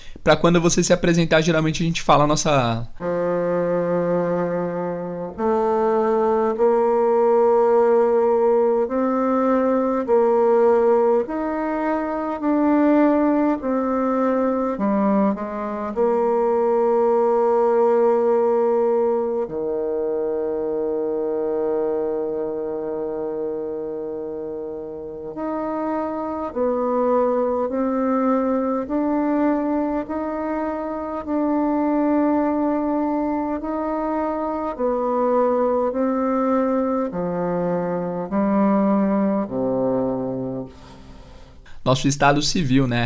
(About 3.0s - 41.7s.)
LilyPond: \new Staff \with { instrumentName = "bassoon" } { \time 4/4 \tempo 4 = 51 f2 a4 ais4~ | ais4 c'4 ais4 dis'4 | d'4 c'4 g8 gis8 ais4~ | ais2 dis2~ |
dis2. dis'4 | b4 c'4 d'4 dis'4 | d'2 dis'4 b4 | c'4 f4 g4 c4 | }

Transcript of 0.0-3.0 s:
para quando você se apresentar, geralmente a gente fala nossa